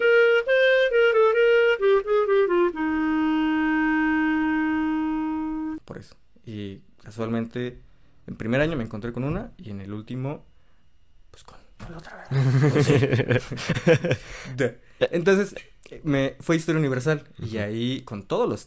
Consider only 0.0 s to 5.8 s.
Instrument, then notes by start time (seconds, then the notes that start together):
clarinet
0.00 A#4
0.46 C5
0.91 A#4
1.13 A4
1.33 A#4
1.79 G4
2.04 G#4
2.26 G4
2.47 F4
2.73 D#4